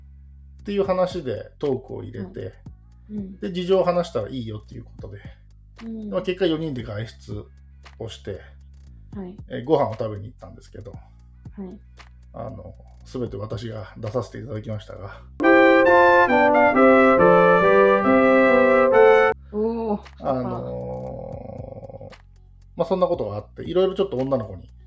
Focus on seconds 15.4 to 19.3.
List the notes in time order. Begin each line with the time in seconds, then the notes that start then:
15.40 E4 G4 C5 G5
15.85 F4 A5
16.27 B3 D4 D5 G5
16.53 F5
16.73 C4 G4 C5 E5
17.17 F3 A4 D5
17.60 G3 G4 B4
18.03 C4 C5 E5
18.48 B3
18.91 A3 A4 F#5